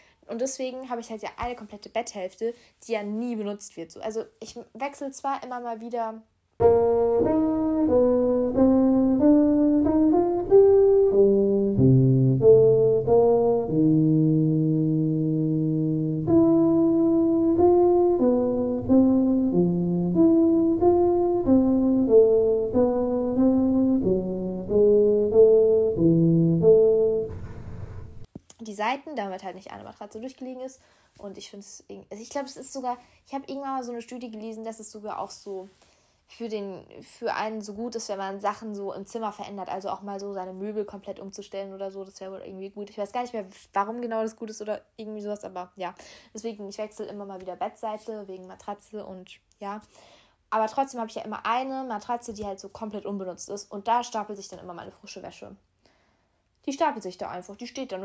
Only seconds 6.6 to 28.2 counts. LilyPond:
\new Staff \with { instrumentName = "tuba" } { \time 4/4 \tempo 4 = 93 ais4 dis'4 b4 c'4 | d'4 dis'8 f'8 g'4 g4 | c4 a4 ais4 dis4~ | dis2. e'4~ |
e'4 f'4 b4 c'4 | f4 e'4 f'4 c'4 | a4 b4 c'4 fis4 | gis4 a4 e4 a4 | }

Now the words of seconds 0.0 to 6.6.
Und deswegen habe ich halt ja eine komplette Betthälfte, die ja nie benutzt wird. So, also ich wechsle zwar immer mal wieder